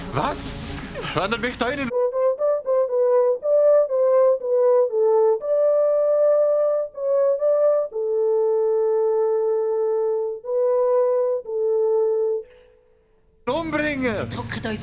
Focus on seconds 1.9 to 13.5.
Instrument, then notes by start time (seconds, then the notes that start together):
horn
1.90 B4
2.12 C5
2.37 D5
2.64 C5
2.88 B4
3.41 D5
3.88 C5
4.40 B4
4.89 A4
5.40 D5
6.94 C#5
7.38 D5
7.91 A4
10.43 B4
11.44 A4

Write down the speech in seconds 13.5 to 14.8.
umbringen? Drückt uns